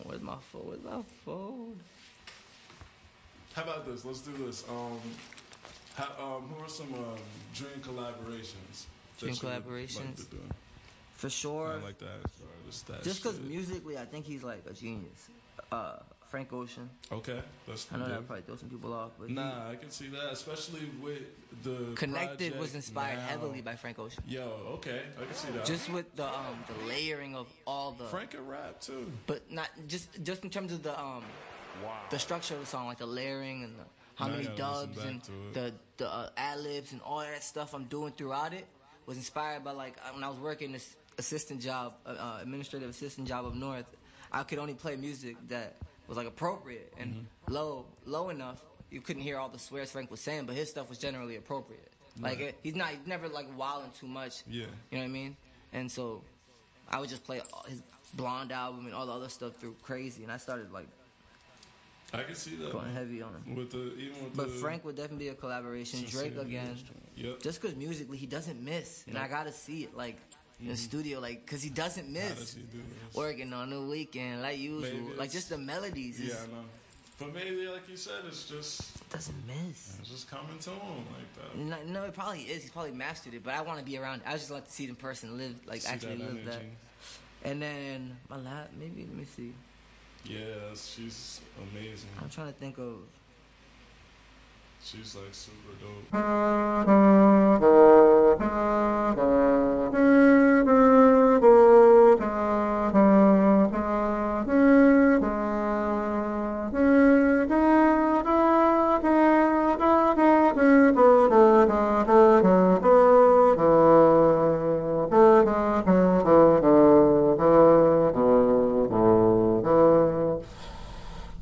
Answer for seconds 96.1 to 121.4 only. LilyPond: \new Staff \with { instrumentName = "bassoon" } { \time 4/4 \tempo 4 = 79 gis4 g4 dis4 gis4 | cis4 cis'4 c'4 ais4 | gis4 g4 gis4 cis'4 | gis2 cis'4 dis'4 |
e'4 dis'4 e'8 dis'8 cis'8 b8 | a8 gis8 a8 fis8 b4 e4~ | e4 a8 gis8 fis8 e8 d4 | e4 b,4 a,4 e4 | }